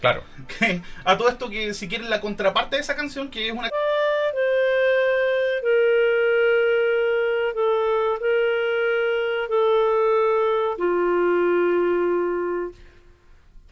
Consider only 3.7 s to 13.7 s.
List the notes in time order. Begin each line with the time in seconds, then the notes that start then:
3.70 D5
4.33 C5
5.62 A#4
7.54 A4
8.19 A#4
9.48 A4
10.78 F4